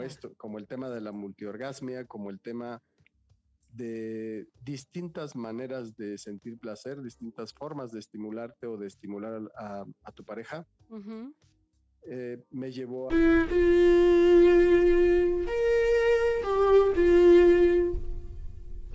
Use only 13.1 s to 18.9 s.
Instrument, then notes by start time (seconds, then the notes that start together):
viola
13.10 E4
13.49 F4
15.47 A#4
16.43 G4
16.95 F4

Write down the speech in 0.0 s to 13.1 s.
esto, como el tema de la multiorgasmia, como el tema de distintas maneras de sentir placer, distintas formas de estimularte o de estimular a, tu pareja. Eh, me llevó